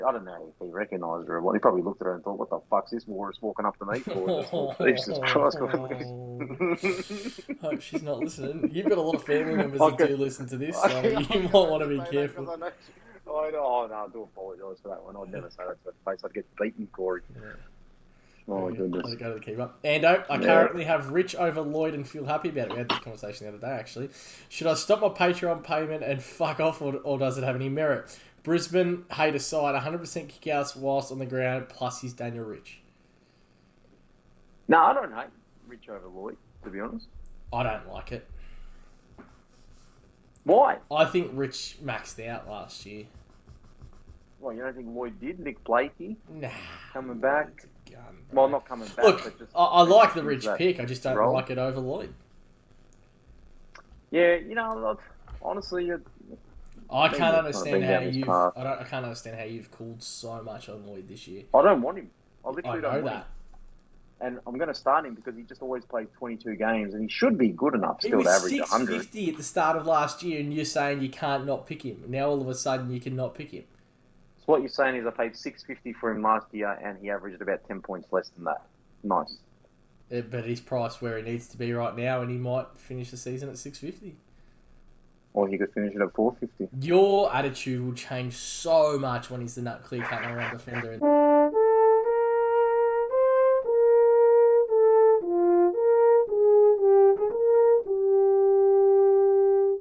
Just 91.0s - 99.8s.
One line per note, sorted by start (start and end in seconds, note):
91.01 91.52 D4
91.52 92.04 A4
92.04 93.09 A#4
93.09 93.62 C5
93.64 94.68 A#4
94.68 95.21 A4
95.21 95.73 F4
95.73 96.26 A#4
96.28 96.77 G#4
96.77 97.17 G4
97.17 97.30 G#4
97.30 97.83 A#4
97.86 99.81 G4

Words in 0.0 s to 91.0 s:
I don't know if he recognised her or what. He probably looked at her and thought, "What the fuck's this Morris walking up to me for?" Jesus Christ! Hope she's not listening. You've got a lot of family members that do listen to this, so you might want to be careful. Oh, I know, oh, no, I do apologise for that one. I'd never say that to her face. I'd get beaten, Corey. Yeah. Oh, my I'll goodness. go to the up. Ando, I Yeah. currently have Rich over Lloyd and feel happy about it. We had this conversation the other day, actually. Should I stop my Patreon payment and fuck off, or, or does it have any merit? Brisbane, hate aside, 100% kickouts whilst on the ground, plus he's Daniel Rich. No, I don't hate Rich over Lloyd, to be honest. I don't like it. Why? I think Rich maxed out last year. Well, you don't think Lloyd did? Nick Blakey Nah. coming back? Gun. Well, not coming back, Look, but just. I, I like the Rich pick. I just don't like it over Lloyd. Yeah, you know, honestly, you I can't understand how you've. I don't. I can't understand how you've called so much on Lloyd this year. I don't want him. I I literally know don't want that. him. And I'm going to start him because he just always plays 22 games, and he should be good enough still to average six 100. fifty at the start of last year, and you're saying you can't not pick him. Now all of a sudden you can not pick him. What you're saying is I paid 650 for him last year, and he averaged about 10 points less than that. Nice. Uh, But he's priced where he needs to be right now, and he might finish the season at six fifty. Or he could finish it at 450. Your attitude will change so much when he's the nut clear cut one defender in